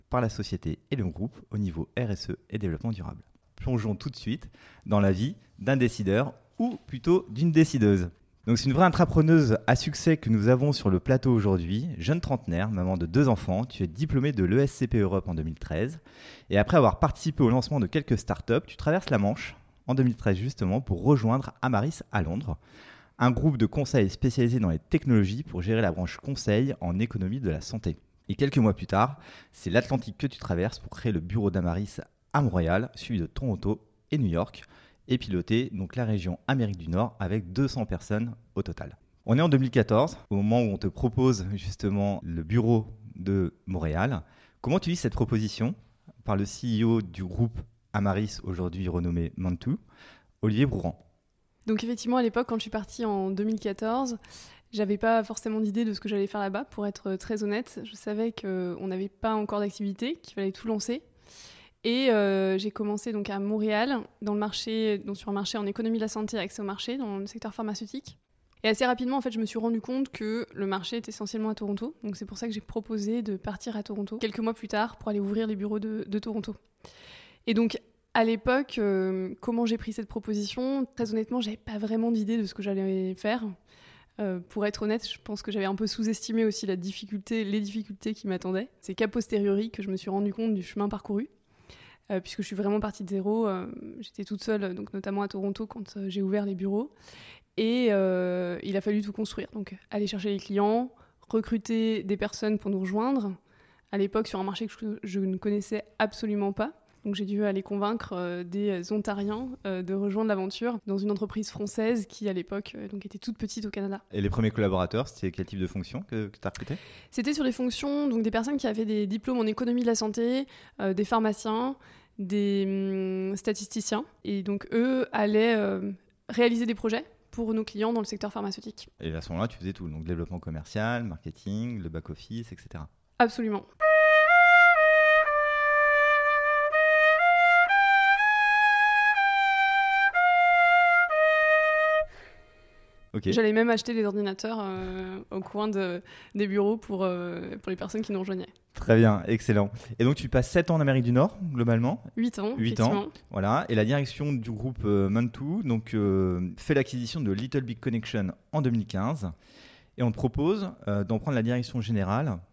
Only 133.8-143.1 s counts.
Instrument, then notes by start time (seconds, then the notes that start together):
trumpet
133.80 D#5
134.27 F5
134.75 D#5
135.25 D5
136.71 D#5
137.18 F5
137.68 G5
138.17 G#5
139.14 G5
140.13 F5
141.09 D#5